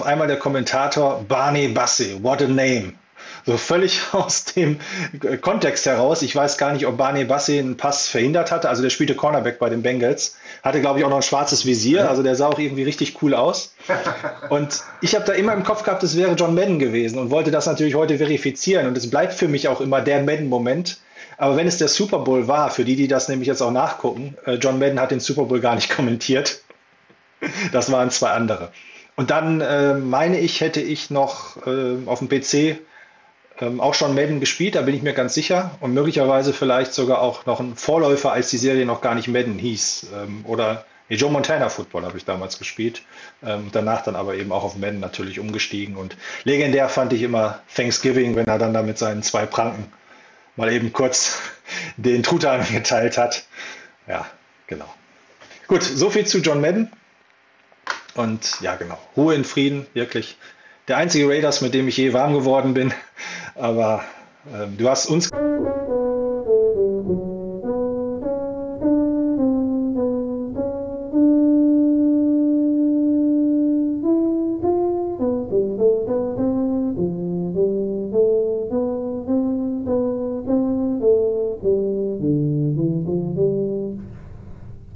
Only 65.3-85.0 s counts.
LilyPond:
\new Staff \with { instrumentName = "tuba" } { \time 4/4 \tempo 4 = 103 d'8 cis'8 b4 a8 g8 fis4 | b4 cis'4 d'4 c'4 | b4 cis'4 d'2~ | d'2. e'4 |
f'4 b8 g8 a8 b8 c'4 | f4 g4 a4 b4 | c'4 b4 c'4 a4 | g4 d4 e8 f8 g4 | }